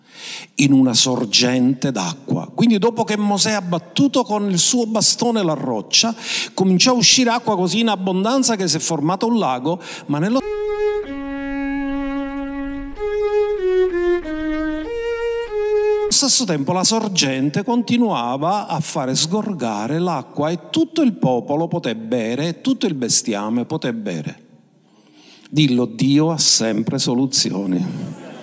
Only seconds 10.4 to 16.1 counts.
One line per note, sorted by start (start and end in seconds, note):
10.40 11.03 G#4
11.04 12.94 C#4
12.96 13.58 G#4
13.58 13.89 F#4
13.91 14.22 F4
14.23 14.84 D#4
14.84 15.47 A#4
15.47 16.10 G#4